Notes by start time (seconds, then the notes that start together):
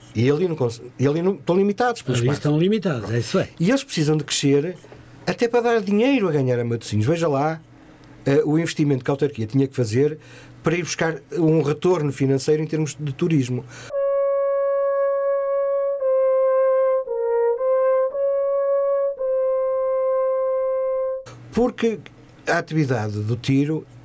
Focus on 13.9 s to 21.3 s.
13.90 C#5
15.99 C5
17.07 A#4
17.57 C5
18.11 C#5
19.17 C5